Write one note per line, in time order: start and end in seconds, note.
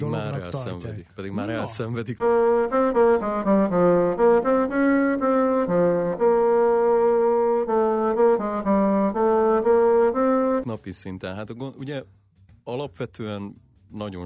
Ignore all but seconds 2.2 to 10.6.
2.20 2.68 A#3
2.70 2.93 C4
2.93 3.18 A#3
3.20 3.44 G#3
3.44 3.69 G3
3.69 4.16 F3
4.16 4.41 A#3
4.43 4.68 C4
4.68 5.18 C#4
5.20 5.67 C4
5.67 6.16 F3
6.18 7.66 A#3
7.66 8.15 A3
8.15 8.38 A#3
8.38 8.63 G#3
8.63 9.13 G3
9.13 9.62 A3
9.63 10.12 A#3
10.12 10.62 C4